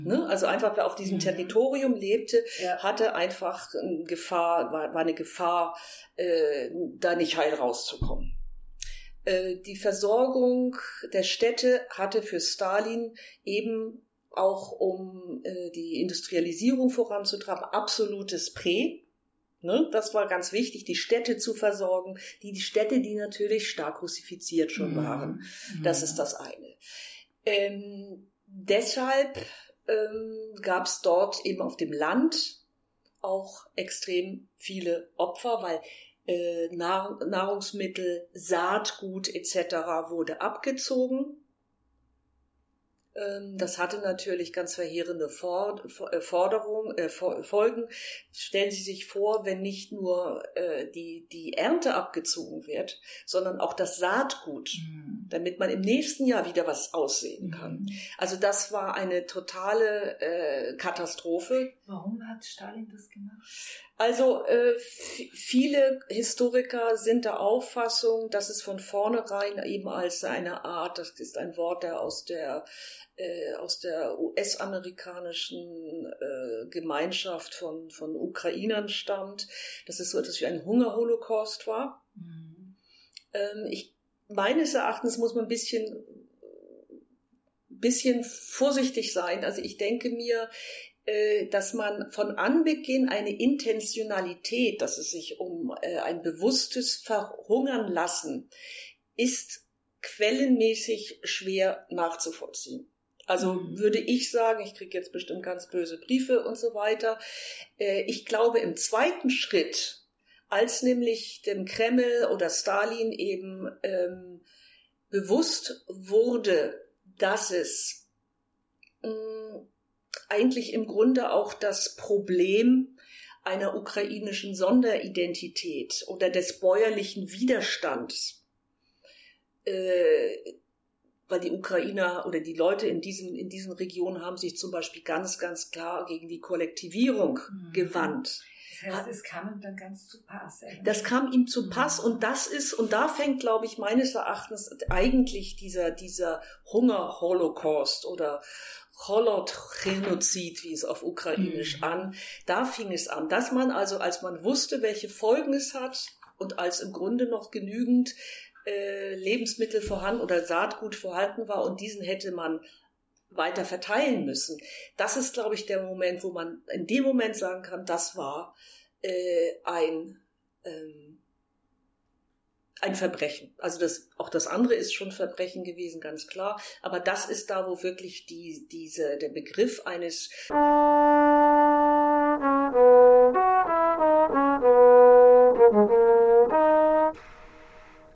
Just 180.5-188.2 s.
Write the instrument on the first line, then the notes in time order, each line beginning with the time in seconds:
trombone
180.50 D4
182.39 C#4
182.71 B3
183.33 F#4
183.66 E4
183.98 D#4
184.32 C#4
184.60 B3
185.56 A#3
185.71 G#3
185.86 A#3
186.50 D#4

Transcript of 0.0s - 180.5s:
Ne? Also einfach, wer auf diesem mhm. Territorium lebte, ja. hatte einfach eine Gefahr, war, war eine Gefahr, äh, da nicht heil rauszukommen. Äh, die Versorgung der Städte hatte für Stalin eben auch um äh, die Industrialisierung voranzutreiben, absolutes Prä. Ne? Das war ganz wichtig, die Städte zu versorgen, die, die Städte, die natürlich stark russifiziert schon mhm. waren. Das ist das eine. Ähm, deshalb ähm, gab es dort eben auf dem Land auch extrem viele Opfer, weil äh, Nahrungsmittel, Saatgut etc. wurde abgezogen. Ähm, das hatte natürlich ganz verheerende äh, Forderungen, äh, Folgen. Stellen Sie sich vor, wenn nicht nur äh, die, die Ernte abgezogen wird, sondern auch das Saatgut, mhm. damit man im nächsten Jahr wieder was aussehen kann. Mhm. Also das war eine totale äh, Katastrophe. Warum hat Stalin das gemacht? Also äh, viele Historiker sind der Auffassung, dass es von vornherein eben als eine Art, das ist ein Wort, der aus der äh, aus der US-amerikanischen äh, Gemeinschaft von von Ukrainern stammt, dass es so etwas wie ein Hungerholocaust war. Mhm. Ähm, ich meines Erachtens muss man ein bisschen bisschen vorsichtig sein. Also ich denke mir, äh, dass man von Anbeginn eine Intentionalität, dass es sich um äh, ein bewusstes Verhungern lassen, ist quellenmäßig schwer nachzuvollziehen. Also würde ich sagen, ich kriege jetzt bestimmt ganz böse Briefe und so weiter. Äh, ich glaube im zweiten Schritt, als nämlich dem Kreml oder Stalin eben ähm, bewusst wurde, dass es mh, mm, eigentlich im Grunde auch das Problem einer ukrainischen Sonderidentität oder des bäuerlichen Widerstands, äh, weil die Ukrainer oder die Leute in diesen, in diesen Regionen haben sich zum Beispiel ganz, ganz klar gegen die Kollektivierung mhm. gewandt. Das heißt, es kam ihm dann ganz zu Pass. Eigentlich. Das kam ihm zu Pass und das ist, und da fängt, glaube ich, meines Erachtens eigentlich dieser, dieser Hunger-Holocaust oder Holotgenozid, wie es auf Ukrainisch mhm. an. Da fing es an, dass man also, als man wusste, welche Folgen es hat und als im Grunde noch genügend äh, Lebensmittel vorhanden oder Saatgut vorhanden war und diesen hätte man weiter verteilen müssen. Das ist, glaube ich, der Moment, wo man in dem Moment sagen kann, das war äh, ein ähm, ein Verbrechen. Also das, auch das andere ist schon Verbrechen gewesen, ganz klar. Aber das ist da, wo wirklich die, diese, der Begriff eines